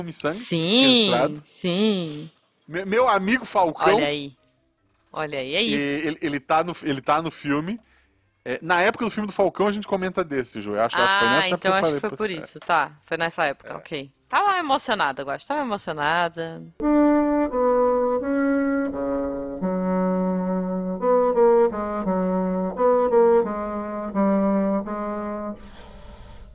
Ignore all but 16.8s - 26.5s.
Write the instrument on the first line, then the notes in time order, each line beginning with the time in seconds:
bassoon
16.80 D4
17.50 B3
18.20 C#4
18.92 C#3
19.60 F#3
20.99 B3
21.33 A#3
21.71 G#3
22.04 F#3
22.75 B3
23.09 A#3
23.43 G#3
24.13 G3
24.84 G#3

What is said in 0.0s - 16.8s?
o Missang. Sim, registrado. sim. Me- Meu amigo Falcão. Olha aí. Olha aí, é e isso. ele, ele, tá no, ele tá no filme. É, na época do filme do Falcão, a gente comenta desse, Ju. Eu acho, acho que foi Ah, nessa época então acho que foi por isso. Tá, foi nessa época, ok. Tava emocionada, acho. Tava emocionada.